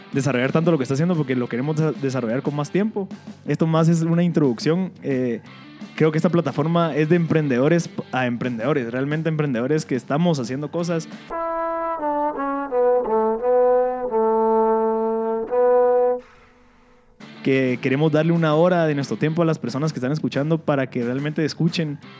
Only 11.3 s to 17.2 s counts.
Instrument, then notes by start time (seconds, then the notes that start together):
trombone
11.30 E4
11.99 D4
12.36 C#4
12.69 B3
13.05 A3
13.39 B3
14.08 A3
15.48 B3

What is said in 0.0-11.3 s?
desarrollar tanto lo que está haciendo porque lo queremos desarrollar con más tiempo. Esto más es una introducción. Creo que esta plataforma es de emprendedores a emprendedores, realmente emprendedores que estamos haciendo cosas,